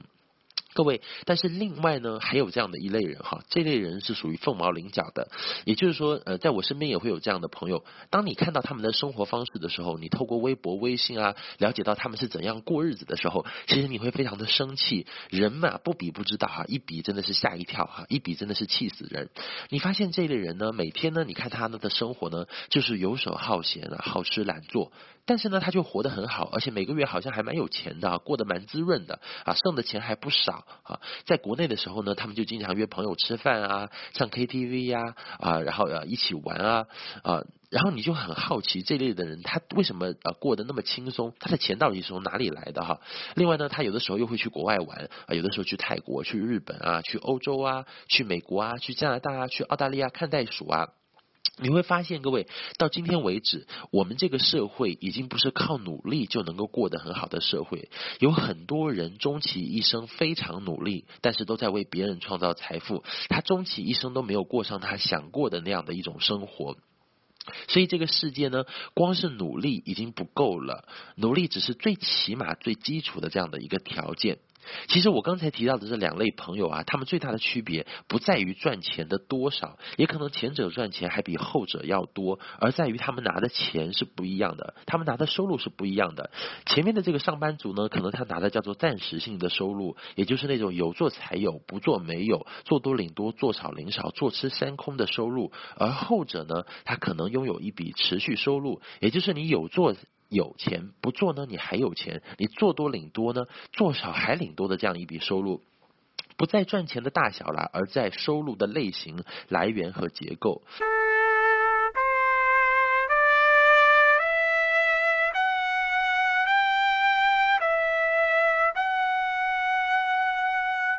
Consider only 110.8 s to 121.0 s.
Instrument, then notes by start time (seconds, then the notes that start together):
trumpet
110.80 A4
111.95 C5
113.08 D5
114.19 E5
115.33 F#5
116.46 G5
117.60 E5
118.75 F#5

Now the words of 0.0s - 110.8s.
各位，但是另外呢，还有这样的一类人哈，这类人是属于凤毛麟角的，也就是说，呃，在我身边也会有这样的朋友。当你看到他们的生活方式的时候，你透过微博、微信啊，了解到他们是怎样过日子的时候，其实你会非常的生气。人嘛，不比不知道哈，一比真的是吓一跳哈，一比真的是气死人。你发现这类人呢，每天呢，你看他们的生活呢，就是游手好闲啊，好吃懒做。但是呢，他就活得很好，而且每个月好像还蛮有钱的，过得蛮滋润的啊，剩的钱还不少啊。在国内的时候呢，他们就经常约朋友吃饭啊，唱 KTV 呀啊，然后呃一起玩啊 啊，然后你就很好奇这类的人他为什么呃过得那么轻松，他的钱到底是从哪里来的哈？另外呢，他有的时候又会去国外玩啊，有的时候去泰国、去日本啊、去欧洲啊、去美国啊、去加拿大啊、去澳大利亚看袋鼠啊。你会发现，各位到今天为止，我们这个社会已经不是靠努力就能够过得很好的社会。有很多人终其一生非常努力，但是都在为别人创造财富，他终其一生都没有过上他想过的那样的一种生活。所以这个世界呢，光是努力已经不够了，努力只是最起码、最基础的这样的一个条件。其实我刚才提到的这两类朋友啊，他们最大的区别不在于赚钱的多少，也可能前者赚钱还比后者要多，而在于他们拿的钱是不一样的，他们拿的收入是不一样的。前面的这个上班族呢，可能他拿的叫做暂时性的收入，也就是那种有做才有，不做没有，做多领多，做少领少，坐吃山空的收入。而后者呢，他可能拥有一笔持续收入，也就是你有做。有钱不做呢，你还有钱；你做多领多呢，做少还领多的这样一笔收入，不在赚钱的大小了，而在收入的类型、来源和结构。